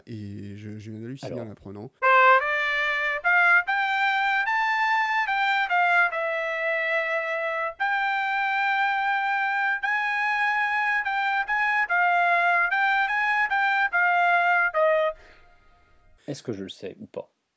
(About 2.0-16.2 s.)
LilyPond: \new Staff \with { instrumentName = "trumpet" } { \time 4/4 \tempo 4 = 146 c''4 d''2 f''4 | g''2 a''2 | g''4 f''4 e''2~ | e''2 g''2~ |
g''2. gis''4~ | gis''2 g''4 gis''4 | f''2 g''4 gis''4 | g''4 f''2 dis''4 | }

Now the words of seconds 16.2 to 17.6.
Est-ce que je le sais ou pas?